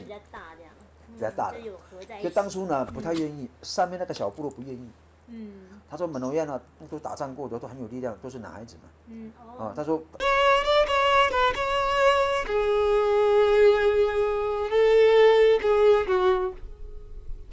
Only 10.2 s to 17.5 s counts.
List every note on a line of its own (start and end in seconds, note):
10.20 10.63 C#5
10.63 10.86 D5
10.87 11.31 C#5
11.31 11.53 B4
11.55 12.45 C#5
12.47 14.69 G#4
14.69 15.60 A4
15.61 16.06 G#4
16.07 16.52 F#4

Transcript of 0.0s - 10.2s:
比较大这样，比较大的。就当初呢不太愿意，上面那个小部落不愿意。嗯。他说：“门罗亚呢，都打仗过的，都很有力量，都是男孩子嘛。”嗯哦。啊，他说，